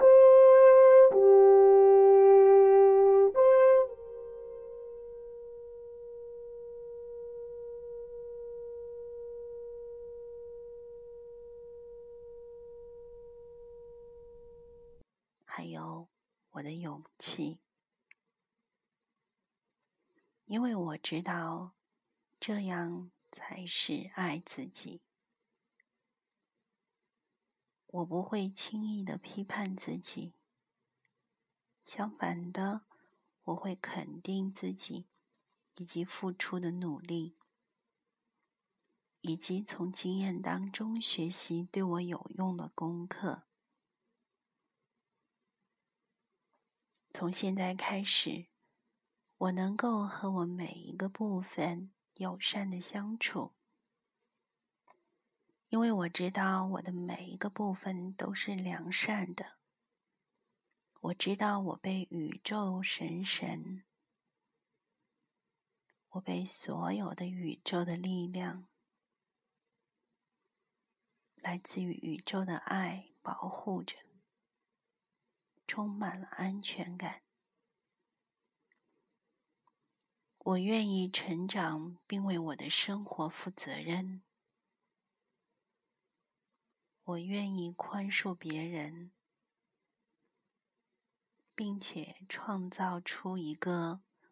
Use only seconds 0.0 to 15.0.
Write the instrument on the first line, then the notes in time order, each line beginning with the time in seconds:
horn
0.00 C5
1.11 G4
3.34 C5
3.88 A#4